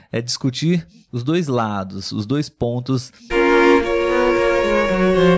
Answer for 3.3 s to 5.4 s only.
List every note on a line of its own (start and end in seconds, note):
3.30 4.08 A#3
3.30 3.82 C#4
3.30 3.81 F4
3.30 3.82 A#4
3.81 4.87 F4
3.81 5.12 A#4
3.81 5.38 C#5
4.08 4.34 B3
4.37 4.62 A#3
4.62 4.88 G#3
4.89 5.15 F#3
4.89 5.38 F#4
5.14 5.38 F3
5.14 5.38 C5